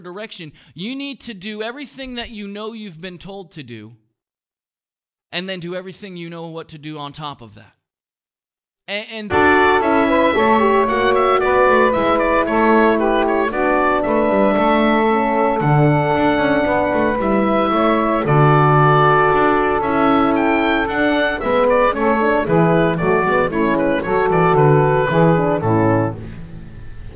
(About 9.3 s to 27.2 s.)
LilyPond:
<<
  \new Staff \with { instrumentName = "oboe" } { \time 4/4 \tempo 4 = 114 d''4 e''2 fis''8 e''8 | d''4 e''8 d''8 cis''4 b'8 cis''8 | d''4 e''2. | fis''2. e''4~ |
e''4 d''2. | e''4 g''4 fis''4 e''8 d''8 | cis''4 b'4 d''4 cis''8 b'8 | cis''8 d''8 b'2 a'4 | }
  \new Staff \with { instrumentName = "saxophone" } { \time 4/4 a'4. b'8 cis''2 | b'2 a'4 g'4 | fis'4 b'4 a'2~ | a'2 b'2 |
cis''4 a'2.~ | a'2. b'4 | a'4 gis'4 fis'4 e'4 | a'2 gis'4 e'4 | }
  \new Staff \with { instrumentName = "horn" } { \time 4/4 fis'4 e'4 a'8 g'8 fis'4~ | fis'4 e'2. | d'2. cis'4 | d'2. e'4~ |
e'4 fis'2. | e'2 d'4 b4 | cis'8 d'8 e'4 a8 b8 cis'4 | fis'2 e'8 d'8 cis'4 | }
  \new Staff \with { instrumentName = "double bass" } { \time 4/4 d'4 cis'4 a4 ais4 | b8 a8 gis4 a2 | b4 a8 g8 a2 | d4 d'8 cis'8 b8 a8 g4 |
a4 d2 d'4 | cis'2 d'4 gis4 | a4 e4 fis8 gis8 a8 gis8 | fis8 e8 d4 e4 a,4 | }
>>